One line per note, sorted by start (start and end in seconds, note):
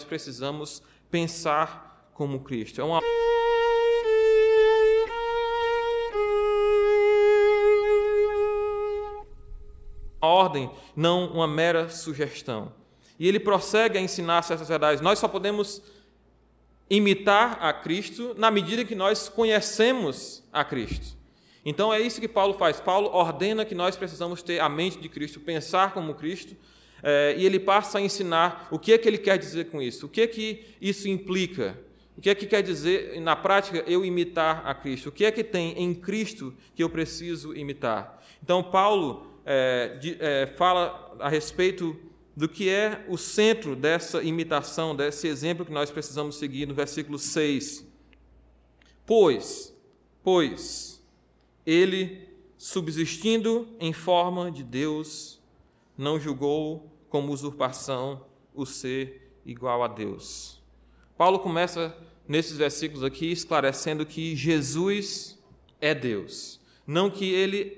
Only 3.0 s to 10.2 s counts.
3.00 4.03 A#4
4.03 5.07 A4
5.08 6.11 A#4
6.11 9.21 G#4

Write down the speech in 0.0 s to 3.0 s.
precisamos pensar como Cristo. É uma